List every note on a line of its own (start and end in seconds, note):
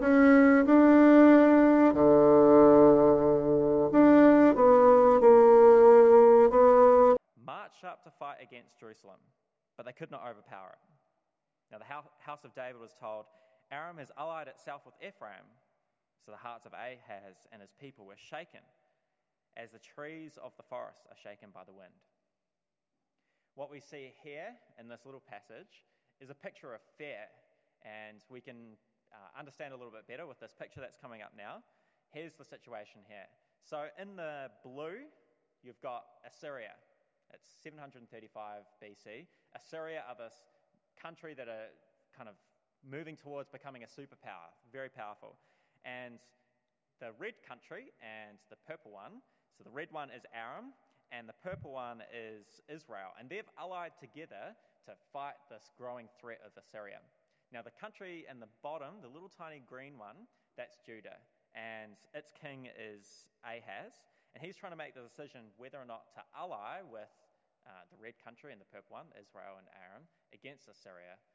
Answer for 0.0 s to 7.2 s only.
0.00 0.65 C#4
0.65 1.94 D4
1.94 3.89 D3
3.91 4.55 D4
4.55 5.20 B3
5.20 6.50 A#3
6.50 7.15 B3